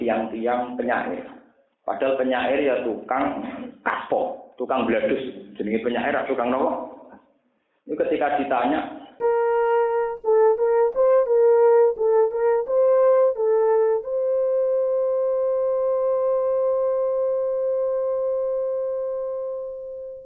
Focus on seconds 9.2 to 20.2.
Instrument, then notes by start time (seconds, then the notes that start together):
horn
9.20 A#4
10.24 A4
10.58 A#4
10.94 C5
11.26 A#4
11.96 A4
12.31 A#4
12.66 C5
13.35 A4
14.03 C5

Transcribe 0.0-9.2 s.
tiang-tiang penyair. Padahal penyair ya tukang kaspo, tukang beladus. Jadi penyair tukang nopo. Ini ketika ditanya,